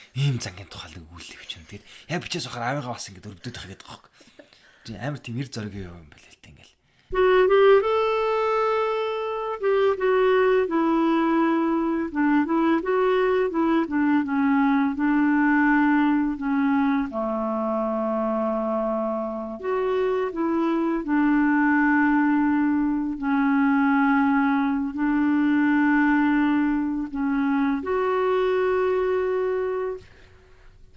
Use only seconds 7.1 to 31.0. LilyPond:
\new Staff \with { instrumentName = "clarinet" } { \time 4/4 \tempo 4 = 84 fis'8 g'8 a'2~ a'8 g'8 | fis'4 e'2 d'8 e'8 | fis'4 e'8 d'8 cis'4 d'4~ | d'4 cis'4 a2~ |
a4. fis'4 e'4 d'8~ | d'2~ d'8 cis'4.~ | cis'4 d'2. | cis'4 fis'2. | }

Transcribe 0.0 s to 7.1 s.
ийм зангийн тухай нэг өгүүлэх юм. Тэгээд яг бичээс ухаар авигаа бас ингэ өрөвдөд байх гэдэг юм. Тийм амар тийм эр зориг юм байл л тэ ингээл